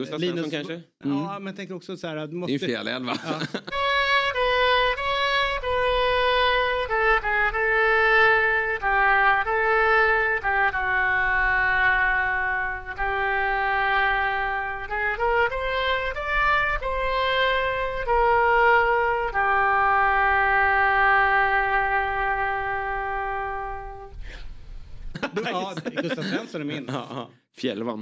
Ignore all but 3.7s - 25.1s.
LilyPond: \new Staff \with { instrumentName = "oboe" } { \time 4/4 \tempo 4 = 94 cis''4 b'4 cis''4 b'4~ | b'4 a'8 gis'8 a'2 | g'4 a'4. g'8 fis'4~ | fis'2~ fis'8 g'4.~ |
g'4. gis'8 ais'8 c''4 d''8~ | d''8 c''2 ais'4.~ | ais'8 g'2.~ g'8~ | g'1 | }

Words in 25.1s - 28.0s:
ja, Gustav Svensson är min. Fjällvan.